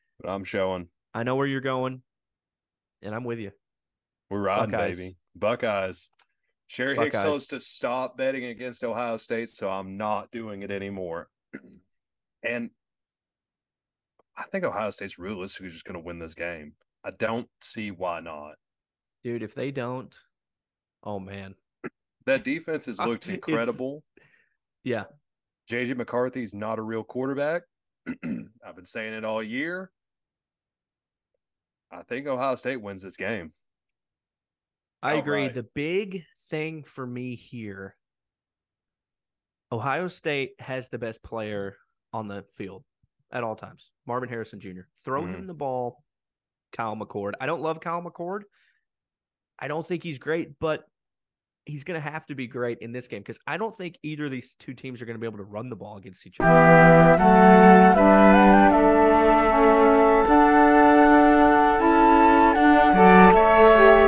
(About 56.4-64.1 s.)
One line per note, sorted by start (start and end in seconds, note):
56.40 57.17 E3
56.40 57.18 B3
56.40 57.17 G4
56.40 57.18 E5
57.17 57.93 F#3
57.17 57.95 A3
57.17 57.95 A4
57.17 57.94 F#5
57.93 58.70 G3
57.93 59.48 D4
57.93 58.71 B4
57.93 58.32 E5
58.32 58.52 F#5
58.52 58.70 G5
58.70 60.24 A3
58.70 62.94 A4
58.70 60.24 E5
59.48 60.25 C#4
60.26 61.77 D4
60.26 61.80 D4
60.26 61.80 F#5
61.77 62.55 C#4
61.77 62.54 E4
61.77 62.53 A5
62.53 62.93 D4
62.53 62.95 D4
62.53 63.30 F#5
62.93 63.31 F#3
62.93 63.72 A4
62.93 63.32 D5
63.32 64.08 A3
63.32 64.08 C#5
63.32 64.08 E5
63.74 64.08 G4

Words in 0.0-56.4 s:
But I'm showing I know where you're going, and I'm with you. we're riding, Buckeyes. baby. Buckeyes. Sherry Hicks told us to stop betting against Ohio State, so I'm not doing it anymore. and I think Ohio State's realistically just going to win this game. I don't see why not. Dude, if they don't, oh man. That defense has looked It's- incredible. Yeah. JJ McCarthy's not a real quarterback. I've been saying it all year. I think Ohio State wins this game. I agree. Outright. The big thing for me here, Ohio State has the best player on the field at all times. Marvin Harrison Jr. Throw Mhm. him the ball, Kyle McCord. I don't love Kyle McCord. I don't think he's great, but he's going to have to be great in this game because I don't think either of these two teams are going to be able to run the ball against each